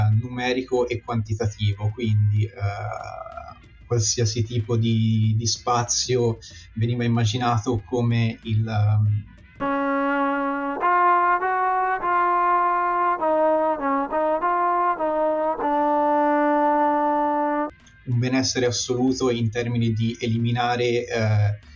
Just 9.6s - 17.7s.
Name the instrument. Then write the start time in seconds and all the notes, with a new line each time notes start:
trombone
9.60 C#4
10.81 F4
11.40 F#4
12.01 F4
13.19 D#4
13.79 C#4
14.11 D#4
14.41 F4
14.97 D#4
15.61 D4